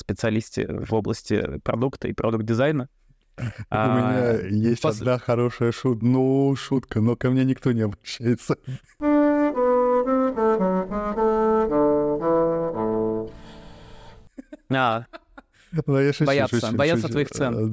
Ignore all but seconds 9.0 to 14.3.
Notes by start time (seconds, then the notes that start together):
9.00 D4
9.53 B3
10.04 C4
10.35 A3
10.58 F#3
10.89 G#3
11.14 A3
11.68 D3
12.19 E3
12.72 A2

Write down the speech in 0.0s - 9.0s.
специалисте в области продукта и продукт-дизайна. У меня а, есть одна хорошая шутка, ну, шутка, но ко мне никто не обращается.